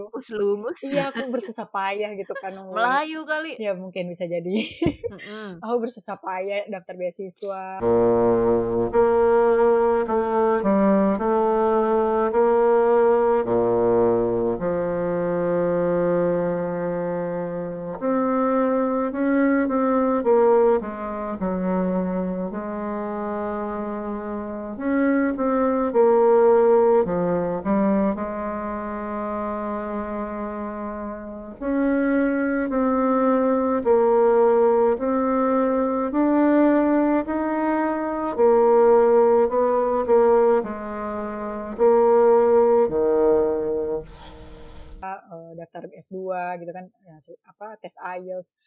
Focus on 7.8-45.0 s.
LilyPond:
\new Staff \with { instrumentName = "bassoon" } { \time 4/4 \tempo 4 = 53 ais,4 ais4 a8 g8 a4 | ais4 ais,4 f2~ | f4 c'4 cis'8 c'8 ais8 gis8 | fis4 gis2 cis'8 c'8 |
ais4 f8 g8 gis2~ | gis4 cis'4 c'4 ais4 | c'4 d'4 dis'4 ais4 | b8 ais8 gis4 ais4 dis4 | }